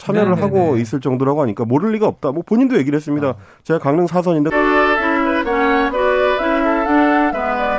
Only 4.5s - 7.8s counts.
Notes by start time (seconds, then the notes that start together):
4.50 D4 F#4 A4 D5
4.95 C#4 E4 E5
5.25 B4
5.44 A#3 C#4 C#5 F#5
5.88 B3 F#4 B4 D5
6.38 C#4 E4 E5
6.64 A4
6.85 D4 F#5
7.31 G#3 B3 B4 E5
7.58 D5